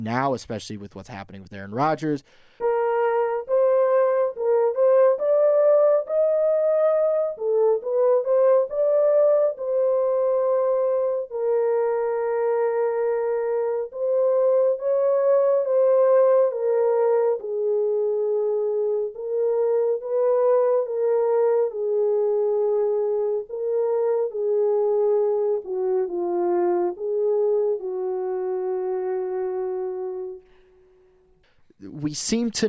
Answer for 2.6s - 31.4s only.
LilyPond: \new Staff \with { instrumentName = "horn" } { \time 4/4 \tempo 4 = 69 ais'4 c''4 ais'8 c''8 d''4 | dis''4. a'8 b'8 c''8 d''4 | c''2 ais'2~ | ais'4 c''4 cis''4 c''4 |
ais'4 gis'2 ais'4 | b'4 ais'4 gis'2 | ais'4 gis'4. fis'8 f'4 | gis'4 fis'2. | }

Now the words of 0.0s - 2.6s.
now, especially with what's happening with Aaron Rodgers